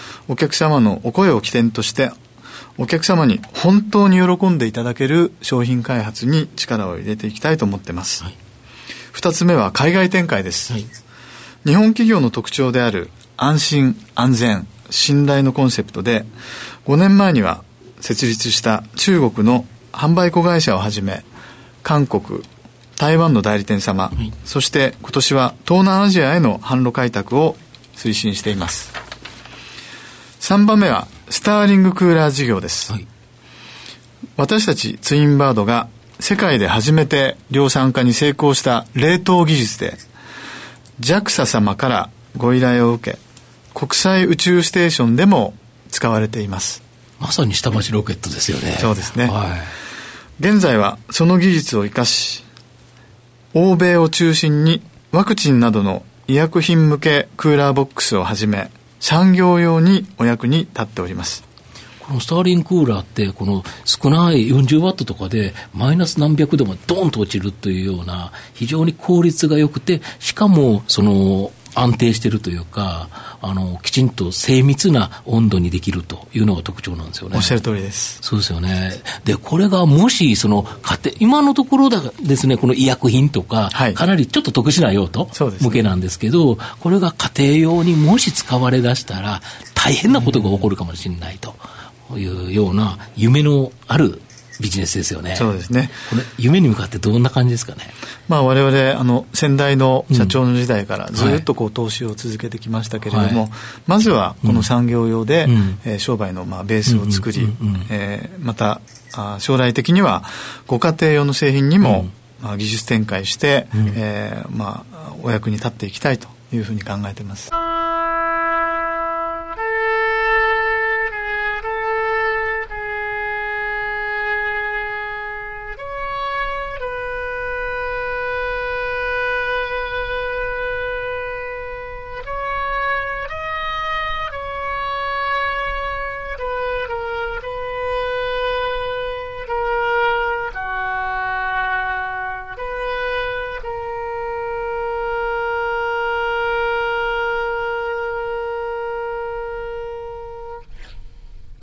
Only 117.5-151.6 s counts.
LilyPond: \new Staff \with { instrumentName = "oboe" } { \time 4/4 \tempo 4 = 58 e'2 a'4. gis'8 | a'4 gis'2. | cis''4 b'2.~ | b'2~ b'16 cis''4 dis''8.~ |
dis''16 cis''2 b'8 ais'8 b'8.~ | b'4~ b'16 ais'4 fis'4.~ fis'16~ | fis'16 b'4 ais'2~ ais'8.~ | ais'1 | }